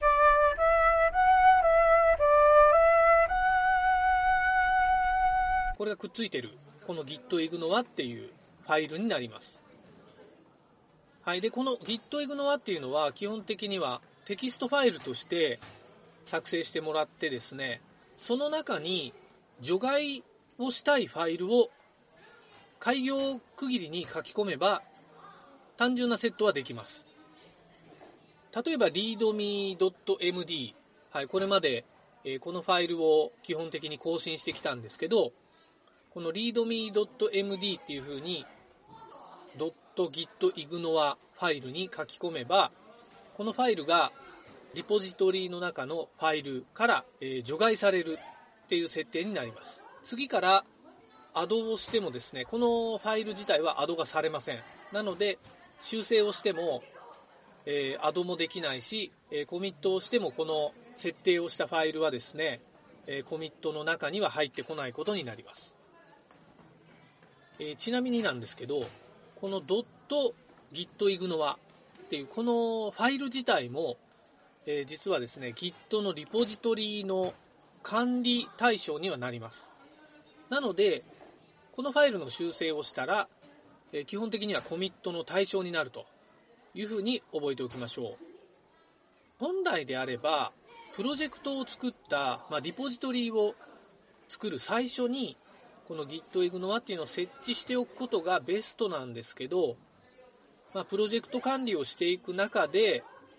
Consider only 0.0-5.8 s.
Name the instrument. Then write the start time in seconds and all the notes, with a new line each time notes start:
flute
0.01 D5
0.57 E5
1.12 F#5
1.62 E5
2.18 D5
2.72 E5
3.28 F#5